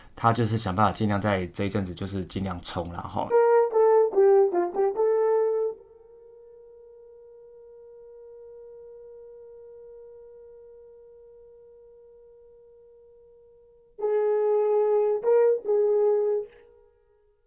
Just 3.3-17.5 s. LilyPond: \new Staff \with { instrumentName = "horn" } { \time 4/4 \tempo 4 = 146 ais'4 a'4 g'4 f'8 g'8 | a'2 ais'2~ | ais'1~ | ais'1~ |
ais'1~ | ais'1~ | ais'2 gis'2~ | gis'4 ais'4 gis'2 | }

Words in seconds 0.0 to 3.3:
他就是想办法尽量在这一阵子就是尽量冲了哈。